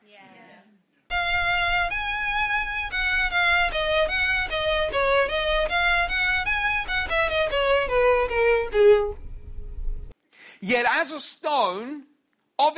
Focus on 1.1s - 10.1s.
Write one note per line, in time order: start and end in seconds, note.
1.10 1.90 F5
1.90 2.90 G#5
2.91 3.30 F#5
3.30 3.70 F5
3.71 4.08 D#5
4.08 4.48 F#5
4.50 4.90 D#5
4.92 5.28 C#5
5.28 5.68 D#5
5.69 6.08 F5
6.08 6.45 F#5
6.45 6.85 G#5
6.87 7.07 F#5
7.09 7.29 E5
7.29 7.49 D#5
7.50 7.88 C#5
7.88 8.28 B4
8.28 8.68 A#4
8.72 9.12 G#4